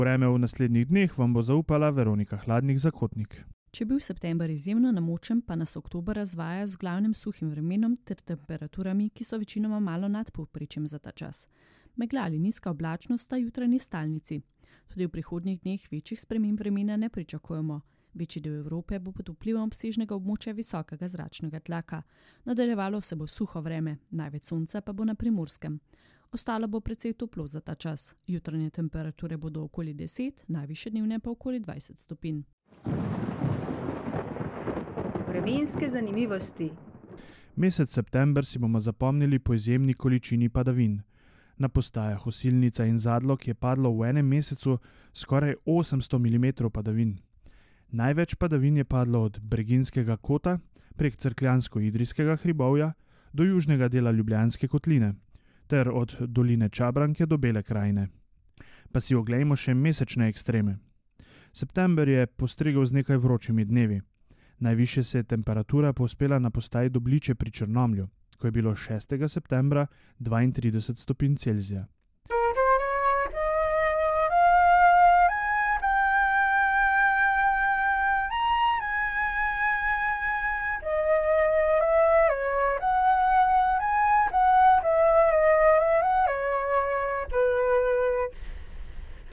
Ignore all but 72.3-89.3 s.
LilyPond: \new Staff \with { instrumentName = "flute" } { \time 4/4 \tempo 4 = 120 ais'8 c''8 cis''4 dis''2 | f''2 gis''4 g''4~ | g''1 | ais''4 gis''2.~ |
gis''4 dis''2 e''4 | cis''4 fis''2 gis''4 | fis''4 e''4 dis''4 e''8 fis''8 | cis''2 b'2 | }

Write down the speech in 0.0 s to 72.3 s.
vreme v naslednjih dneh, vam bo zaupala Veronika Hladnik Zakotnik. Če bil september izjemno namočen, pa nas oktober razvaja z glavnim suhim vremenom ter temperaturami, ki so večinoma malo nad povprečjem za ta čas. Megla ali nizka oblačnost sta jutranji stalnici. Tudi v prihodnjih dneh večjih sprememb vremena ne pričakujemo. Večji del Evrope bo pod vplivom obsežnega območja visokega zračnega tlaka. Nadaljevalo se bo suho vreme, največ sonca pa bo na primorskem. Ostalo bo precej toplo za ta čas. Jutranje temperature bodo okoli 10, najviše dnevne pa okoli 20 stopinj. Vremenske zanimivosti. Mesec september si bomo zapomnili po izjemni količini padavin. Na postajah Osilnica in Zadlog je padlo v enem mesecu skoraj 800 mm padavin. Največ padavin je padlo od Breginskega kota prek Crkljansko-Idrijskega hribovja do južnega dela Ljubljanske kotline ter od doline Čabranke do Bele krajine. Pa si oglejmo še mesečne ekstreme. September je postregel z nekaj vročimi dnevi. Najviše se je temperatura povzpela na postaji Dobliče pri Črnomlju, ko je bilo 6. septembra 32 stopinj Celzija.